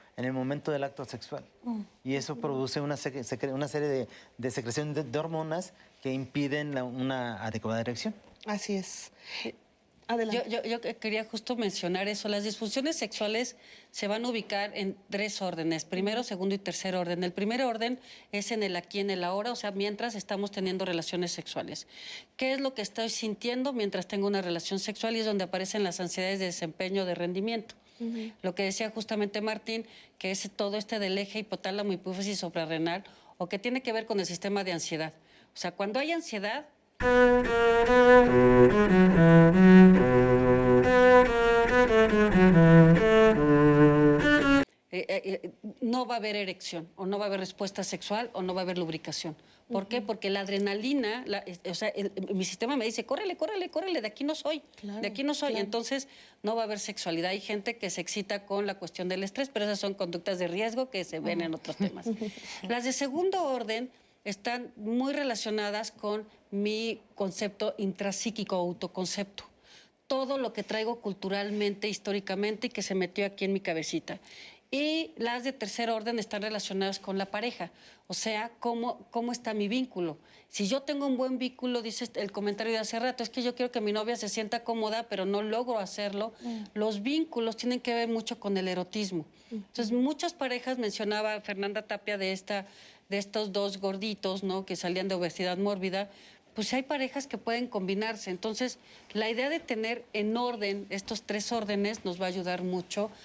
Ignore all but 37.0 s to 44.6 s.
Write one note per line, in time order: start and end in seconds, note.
37.02 37.44 B3
37.45 37.86 A#3
37.86 38.27 B3
38.27 38.70 B2
38.70 38.89 G#3
38.89 39.10 F#3
39.16 39.52 E3
39.52 39.95 F#3
39.99 40.83 B2
40.83 41.26 B3
41.26 41.68 A#3
41.69 41.88 B3
41.88 42.09 A3
42.10 42.31 G#3
42.33 42.52 F#3
42.52 42.95 E3
42.98 43.35 A3
43.35 44.20 D3
44.21 44.42 D4
44.42 44.63 C#4